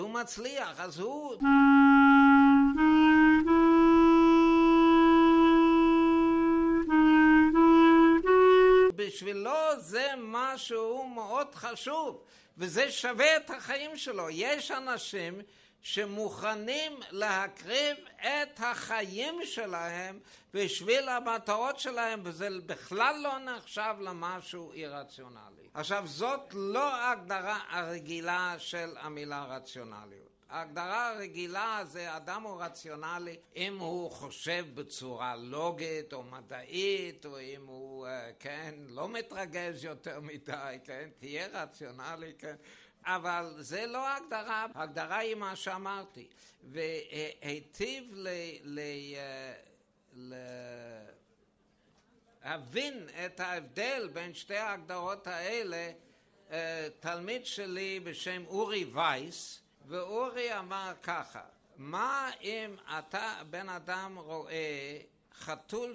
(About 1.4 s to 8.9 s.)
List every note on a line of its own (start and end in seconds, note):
1.40 2.74 C#4
2.74 3.42 D#4
3.44 6.85 E4
6.86 7.51 D#4
7.51 8.19 E4
8.22 8.90 F#4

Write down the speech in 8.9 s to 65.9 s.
בשבילו זה משהו מאוד חשוב, וזה שווה את החיים שלו. יש אנשים שמוכנים להקריב את החיים שלהם בשביל המטרות שלהם, וזה בכלל לא נחשב למשהו אירציונלי. עכשיו, זאת לא ההגדרה הרגילה של המילה רציונליות. ההגדרה הרגילה זה אדם הוא רציונלי אם הוא חושב בצורה לוגית או מדעית או אם הוא, כן, לא מתרגז יותר מדי, כן, תהיה רציונלי, כן. אבל זה לא ההגדרה, ההגדרה היא מה שאמרתי. והיטיב ל... ל... ל... להבין את ההבדל בין שתי ההגדרות האלה תלמיד שלי בשם אורי וייס ואורי אמר ככה, מה אם אתה בן אדם רואה חתול